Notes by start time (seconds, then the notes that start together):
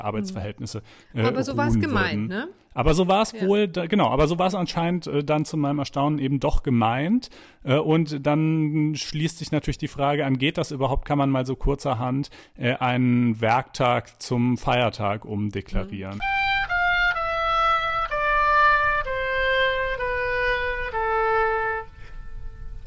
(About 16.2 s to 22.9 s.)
16.20 G5
16.68 F5
17.14 E5
18.10 D5
19.05 C5
19.98 B4
20.92 A4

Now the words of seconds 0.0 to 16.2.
Arbeitsverhältnisse. Äh, aber so war es gemeint, ne? Aber so war es ja. wohl, da, genau, aber so war es anscheinend äh, dann zu meinem Erstaunen eben doch gemeint. Äh, und dann schließt sich natürlich die Frage an, geht das überhaupt, kann man mal so kurzerhand äh, einen Werktag zum Feiertag umdeklarieren?